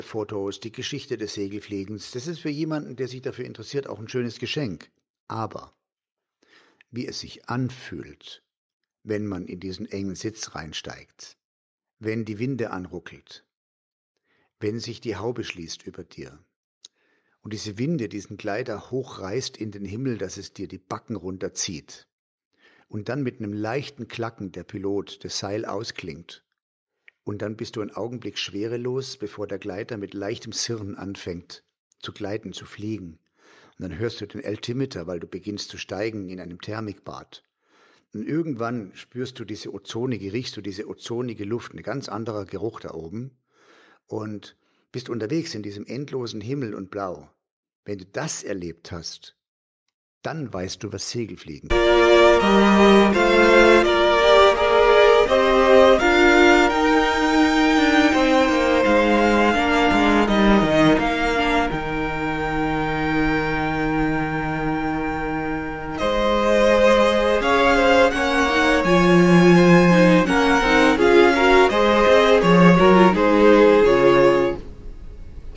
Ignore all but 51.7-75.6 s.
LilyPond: <<
  \new Staff \with { instrumentName = "violin" } { \time 4/4 \tempo 4 = 84 d''4 dis''4 f''4 d''4 | ais'4 dis''4 f''4 g''4~ | g''2 f''2 | dis''4 f''4 g''2~ |
g''1 | dis''2 f''4 fis''4 | gis''2 fis''4 f''4 | dis''4 cis''8 ais'8 c''4 cis''4 | }
  \new Staff \with { instrumentName = "violin" } { \time 4/4 ais'2 c''4 ais'4 | d''4 c''4 ais'2~ | ais'4 c''2 ais'4~ | ais'1~ |
ais'1 | c''2 cis''8 c''8 cis''4~ | cis''4 c''4 ais'4 gis'8 ais'8 | c''4 cis''4 gis'2 | }
  \new Staff \with { instrumentName = "viola" } { \time 4/4 f'4 g'4 f'4. g'8 | gis'4 g'4 f'4 dis'4~ | dis'2. d'4 | dis'4. d'8 dis'2~ |
dis'1~ | dis'4 gis'2 cis'8 dis'8 | f'4. dis'8 cis'8 dis'8 f'8 fis'8 | gis'4. fis'16 f'16 dis'4 f'4 | }
  \new Staff \with { instrumentName = "cello" } { \time 4/4 ais4 g4 a4 ais4~ | ais4 c'4 d'4 dis'4~ | dis'8 d'8 c'8 ais8 gis4 ais8 gis8 | g8 dis8 ais4 dis2~ |
dis1 | gis2 cis'4 ais4 | f2 ais8 c'8 cis'4 | gis8 c'8 f8 fis8 gis4 cis4 | }
>>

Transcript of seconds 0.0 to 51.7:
Fotos, die Geschichte des Segelfliegens. Das ist für jemanden, der sich dafür interessiert, auch ein schönes Geschenk. Aber wie es sich anfühlt, wenn man in diesen engen Sitz reinsteigt, wenn die Winde anruckelt, wenn sich die Haube schließt über dir und diese Winde diesen Gleiter hochreißt in den Himmel, dass es dir die Backen runterzieht und dann mit einem leichten Klacken der Pilot das Seil ausklingt und dann bist du einen Augenblick schwerelos, bevor der Gleiter mit leichtem Sirren anfängt zu gleiten, zu fliegen. Und dann hörst du den Altimeter, weil du beginnst zu steigen in einem Thermikbad. Und irgendwann spürst du diese ozonige, riechst du diese ozonige Luft, ein ganz anderer Geruch da oben. Und bist unterwegs in diesem endlosen Himmel und Blau. Wenn du das erlebt hast, dann weißt du, was Segelfliegen